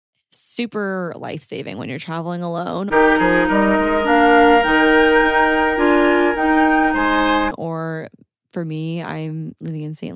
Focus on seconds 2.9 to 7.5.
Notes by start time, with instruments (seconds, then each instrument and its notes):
2.90 bassoon D#3, clarinet D#4, oboe G4, flute A#4
3.18 bassoon F3, oboe G#4
3.47 bassoon G3, oboe A#4, flute D#5
3.79 bassoon G#3
4.02 bassoon A#3, clarinet D4, flute F5
4.63 bassoon D#3, clarinet D#4, flute G5
5.22 bassoon D#4
5.76 bassoon D4, clarinet F4, flute G#5
6.35 bassoon D#4, clarinet D#4, flute G5
6.93 bassoon G#3, oboe C5, flute G#5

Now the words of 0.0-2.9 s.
super life saving when you're traveling alone.